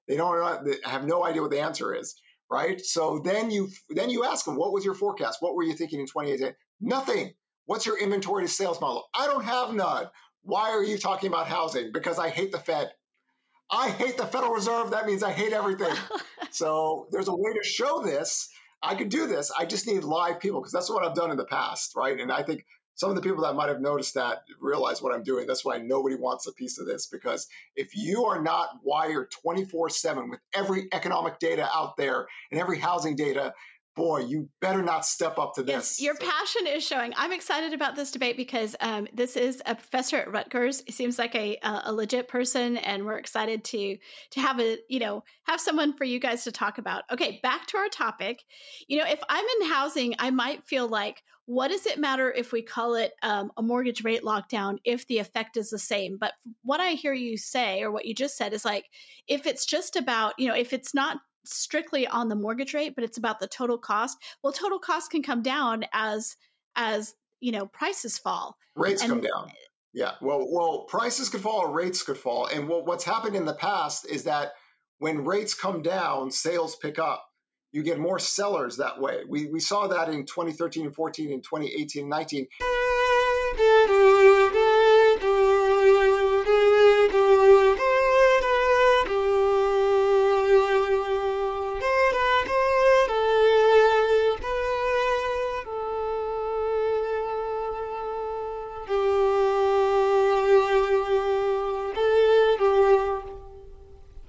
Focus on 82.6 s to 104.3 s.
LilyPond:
\new Staff \with { instrumentName = "violin" } { \time 4/4 \tempo 4 = 93 b'4. a'8 g'4 a'4 | g'2 gis'4 g'4 | c''4 b'4 g'2~ | g'2~ g'16 c''8 b'8 c''8.~ |
c''16 a'2 b'4.~ b'16~ | b'16 a'2.~ a'8.~ | a'4~ a'16 g'2~ g'8.~ | g'2 a'4 g'4 | }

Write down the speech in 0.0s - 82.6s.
They don't they have no idea what the answer is right? So then you then you ask them, what was your forecast? What were you thinking in 2018? Nothing. What's your inventory to sales model? I don't have none. Why are you talking about housing? Because I hate the Fed. I hate the Federal Reserve. That means I hate everything. so there's a way to show this. I could do this. I just need live people because that's what I've done in the past, right? And I think some of the people that might have noticed that realize what I'm doing. That's why nobody wants a piece of this because if you are not wired 24 7 with every economic data out there and every housing data, boy, you better not step up to this. Yes, your passion is showing. I'm excited about this debate because um, this is a professor at Rutgers. He seems like a, a legit person, and we're excited to to have a you know have someone for you guys to talk about. Okay, back to our topic. You know, if I'm in housing, I might feel like what does it matter if we call it um, a mortgage rate lockdown if the effect is the same? But what I hear you say, or what you just said, is like if it's just about, you know, if it's not strictly on the mortgage rate, but it's about the total cost, well, total cost can come down as, as, you know, prices fall. Rates and, come down. Yeah. Well, well, prices could fall, rates could fall. And what, what's happened in the past is that when rates come down, sales pick up you get more sellers that way. We, we saw that in 2013 and 14 and 2018 and 19.